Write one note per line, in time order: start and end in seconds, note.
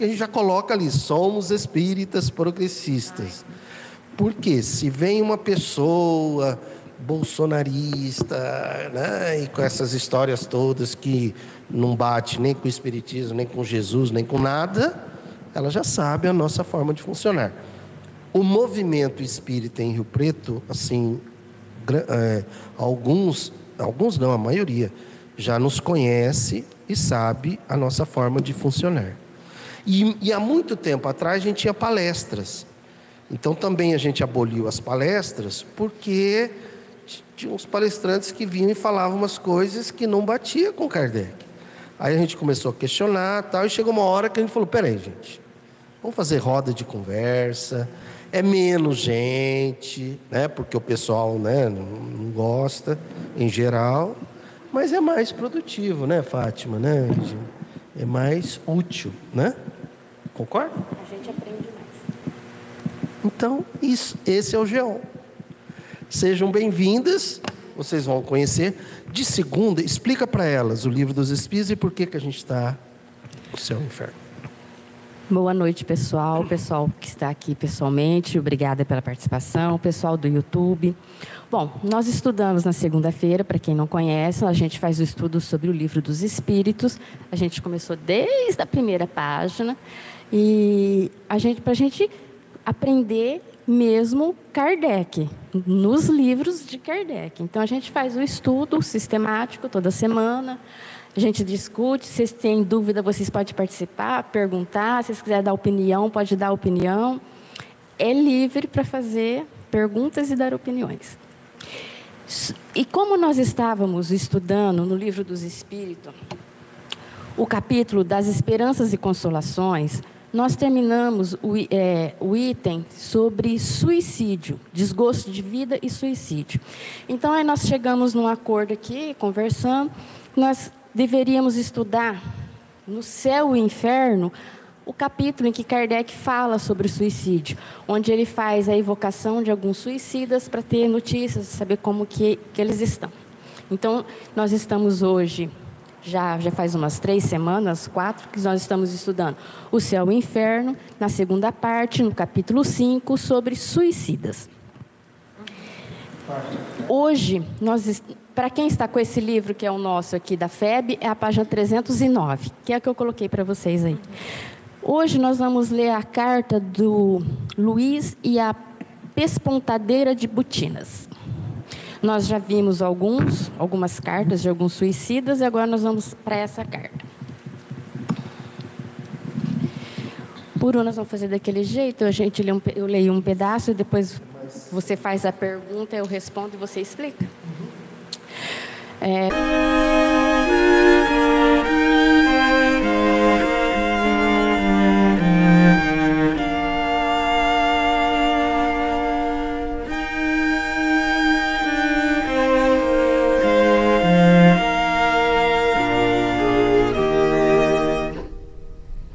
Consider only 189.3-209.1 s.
189.30 190.47 C4
189.30 190.45 D#4
189.30 190.48 D#5
189.30 191.63 G#5
190.45 191.06 D4
190.45 191.04 F4
190.45 192.24 A#4
191.07 191.66 A#3
191.07 191.65 D4
191.63 194.01 D#4
191.63 192.25 D#4
191.63 192.81 G5
192.24 192.81 C4
192.24 194.00 C5
192.81 193.40 G#3
192.81 195.18 F5
193.42 193.71 A#3
193.74 194.58 G#3
194.00 195.21 D4
194.00 202.23 A#4
194.58 195.17 G3
195.18 195.77 F3
195.18 196.34 D#4
195.18 196.37 G5
195.77 196.36 D#3
196.34 199.86 A#3
196.34 199.87 D4
196.34 199.89 F5
199.86 201.63 D#4
199.86 205.76 D#4
199.86 203.42 G5
201.64 202.22 D4
202.26 202.79 C4
202.26 204.58 C5
202.79 203.38 A#3
203.42 204.02 G#3
203.42 206.92 F5
204.02 204.58 F3
204.58 205.75 A#3
204.58 206.35 A#4
205.76 206.95 A#2
205.76 206.93 D4
206.38 206.95 G#4
206.92 208.15 D#3
206.92 208.12 A#3
206.92 208.13 G4
206.92 208.10 D#5